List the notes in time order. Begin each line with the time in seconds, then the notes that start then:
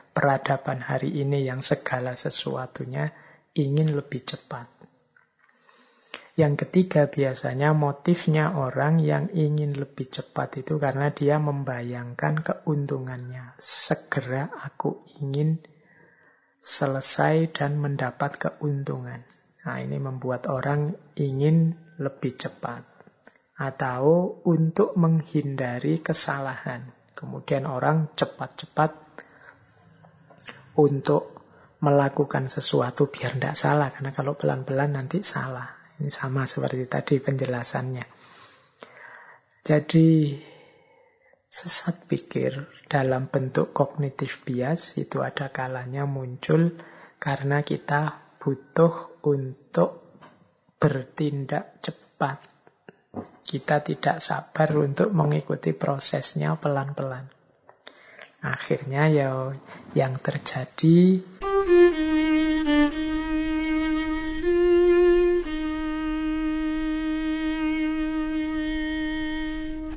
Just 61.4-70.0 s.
61.41 G4
61.66 F4
61.92 D#4
62.65 D4
62.91 D#4
64.42 F4
65.45 D#4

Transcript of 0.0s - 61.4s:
peradaban hari ini yang segala sesuatunya ingin lebih cepat. Yang ketiga biasanya motifnya orang yang ingin lebih cepat itu karena dia membayangkan keuntungannya. Segera aku ingin selesai dan mendapat keuntungan. Nah ini membuat orang ingin lebih cepat. Atau untuk menghindari kesalahan. Kemudian orang cepat-cepat untuk melakukan sesuatu biar tidak salah. Karena kalau pelan-pelan nanti salah. Ini sama seperti tadi penjelasannya. Jadi sesat pikir dalam bentuk kognitif bias itu ada kalanya muncul karena kita butuh untuk bertindak cepat kita tidak sabar untuk mengikuti prosesnya pelan-pelan. Akhirnya ya yang terjadi